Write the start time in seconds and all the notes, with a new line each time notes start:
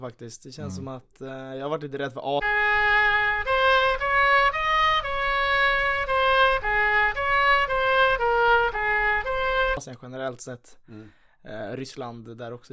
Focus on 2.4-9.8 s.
2.40 G#4
3.45 C5
3.99 C#5
4.52 D#5
5.03 C#5
6.07 C5
6.62 G#4
7.15 C#5
7.68 C5
8.18 A#4
8.73 G#4
9.24 C5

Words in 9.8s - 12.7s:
Asien generellt sett. Mm. Eh, Ryssland där också.